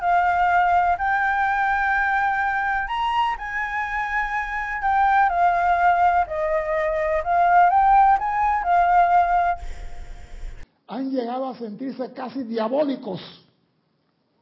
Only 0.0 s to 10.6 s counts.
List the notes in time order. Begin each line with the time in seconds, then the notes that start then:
0.00 F5
0.98 G5
2.87 A#5
3.38 G#5
4.82 G5
5.29 F5
6.26 D#5
7.23 F5
7.69 G5
8.18 G#5
8.63 F5